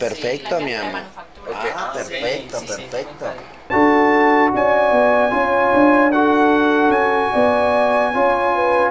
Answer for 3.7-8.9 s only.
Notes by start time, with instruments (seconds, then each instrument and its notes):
3.70 tuba D4, trombone F#4, horn A4, trumpet A5
4.54 tuba C#4, horn D5, trumpet G#5
4.91 tuba B3
5.30 tuba C#4, trombone F4, horn C#5
5.73 tuba D4
6.12 trombone F#4, horn A4, trumpet F#5
6.89 tuba C#4, trumpet G#5
7.32 tuba B3, horn D5
8.13 tuba C#4, trombone F4, horn C#5
8.54 horn B4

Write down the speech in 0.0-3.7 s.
Perfecto, mi amor. Ah, Sí, perfecto, sí, sí, muy perfecto.